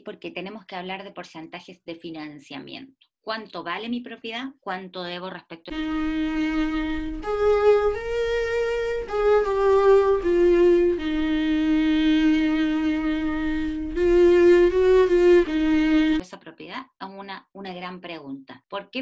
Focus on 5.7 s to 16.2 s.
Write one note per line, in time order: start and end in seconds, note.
5.70 7.20 D#4
7.23 7.94 G#4
7.94 9.07 A#4
9.08 9.45 G#4
9.45 10.20 G4
10.23 10.98 F4
10.98 13.96 D#4
13.96 14.71 F4
14.71 15.07 F#4
15.07 15.45 F4
15.47 16.20 D#4